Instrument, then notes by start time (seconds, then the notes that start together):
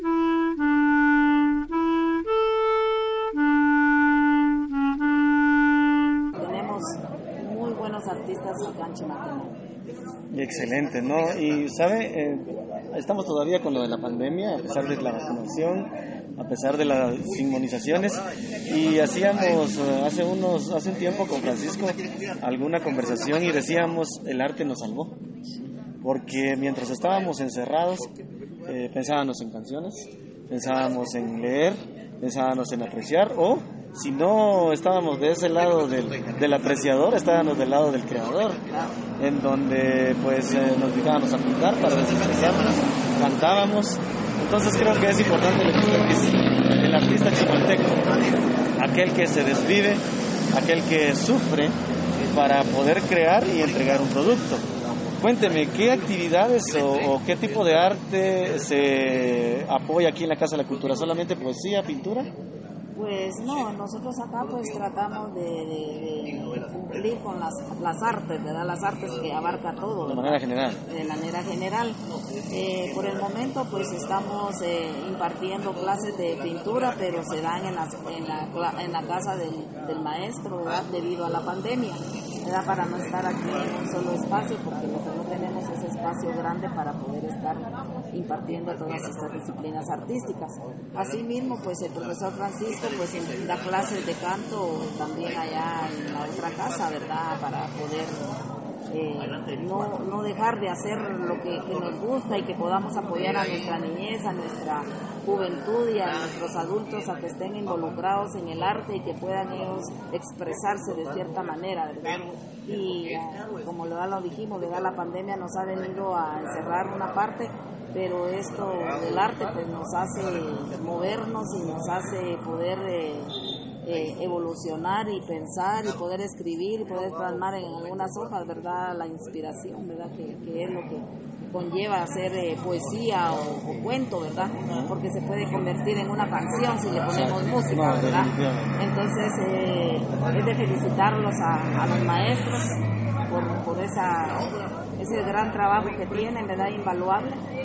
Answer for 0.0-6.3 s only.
clarinet
0.00 E4
0.55 D4
1.68 E4
2.24 A4
3.33 D4
4.68 C#4
4.96 D4